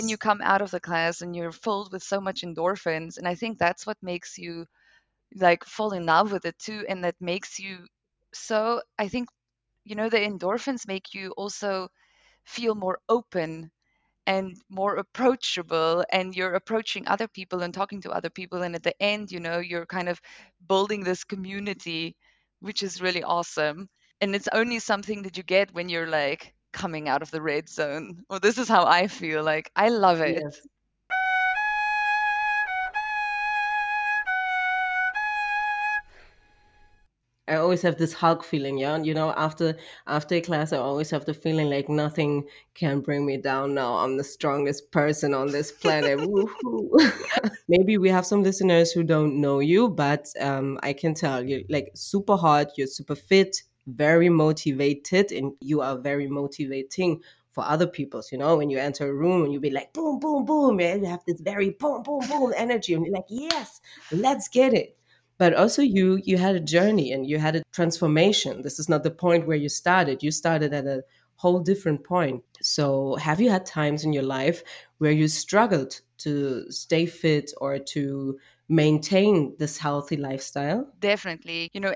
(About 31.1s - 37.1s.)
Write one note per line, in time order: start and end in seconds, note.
31.10 31.54 F#5
31.54 32.66 G#5
32.66 32.89 F#5
32.93 34.25 G#5
34.25 35.13 F#5
35.13 36.03 G#5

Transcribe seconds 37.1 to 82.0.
I always have this Hulk feeling, yeah. You know, after after a class, I always have the feeling like nothing can bring me down. Now I'm the strongest person on this planet. Maybe we have some listeners who don't know you, but um, I can tell you like super hot. You're super fit, very motivated, and you are very motivating for other people. You know, when you enter a room and you be like boom, boom, boom, and you have this very boom, boom, boom energy, and you're like, yes, let's get it but also you you had a journey and you had a transformation this is not the point where you started you started at a whole different point so have you had times in your life where you struggled to stay fit or to maintain this healthy lifestyle definitely you know